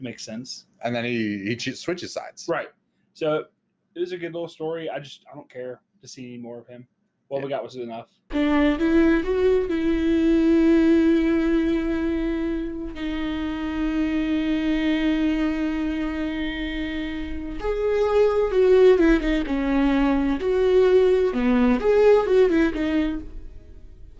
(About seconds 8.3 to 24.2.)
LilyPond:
\new Staff \with { instrumentName = "viola" } { \time 4/4 \tempo 4 = 129 d'4 e'4 fis'4 e'4~ | e'1~ | e'2 dis'2~ | dis'1~ |
dis'1 | gis'2 fis'4 e'8 dis'8 | cis'2 fis'2 | b4 gis'4 fis'8 e'8 dis'4 | }